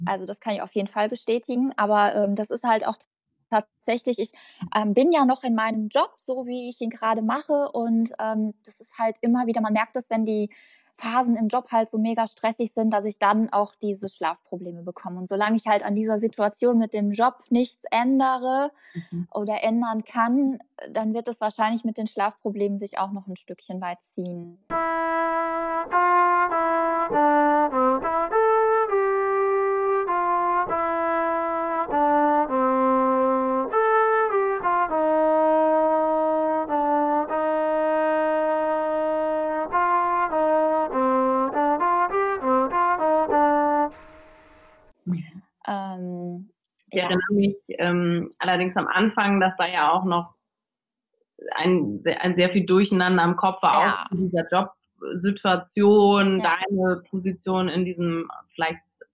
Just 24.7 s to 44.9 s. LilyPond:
\new Staff \with { instrumentName = "trombone" } { \time 4/4 \tempo 4 = 100 e'2 f'4 e'4 | d'4 c'8 e'8 a'4 g'4~ | g'4 f'4 e'2 | d'4 c'2 a'4 |
g'8 f'8 dis'2. | d'4 dis'2.~ | dis'4 f'4 dis'4 c'4 | d'8 f'8 g'8 c'8 f'8 dis'8 d'4 | }